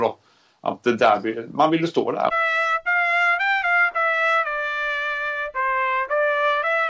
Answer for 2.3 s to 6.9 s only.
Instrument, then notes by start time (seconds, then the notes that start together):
trumpet
2.30 E5
2.85 F5
3.39 G5
3.63 F5
3.94 E5
4.44 D5
5.54 C5
6.09 D5
6.63 E5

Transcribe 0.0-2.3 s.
Då att det där, man vill ju stå där.